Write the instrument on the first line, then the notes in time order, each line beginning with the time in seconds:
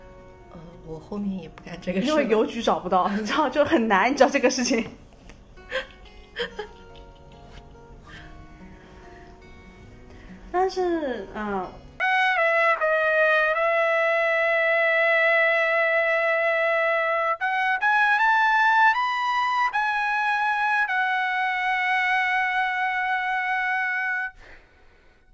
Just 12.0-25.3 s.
trumpet
12.00 F#5
12.37 E5
12.80 D#5
13.54 E5
17.40 F#5
17.80 G#5
18.19 A5
18.94 B5
19.72 G#5
20.87 F#5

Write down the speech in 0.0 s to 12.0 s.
呃，我后面也不干这个事了，因为邮局找不到，你知道就很难，你知道这个事情。但是，嗯、